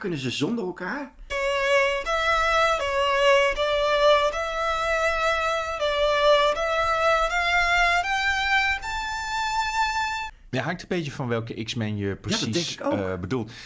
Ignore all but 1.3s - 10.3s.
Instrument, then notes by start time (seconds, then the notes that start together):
violin
1.30 C#5
2.05 E5
2.79 C#5
3.56 D5
4.32 E5
5.79 D5
6.55 E5
7.29 F5
8.03 G5
8.82 A5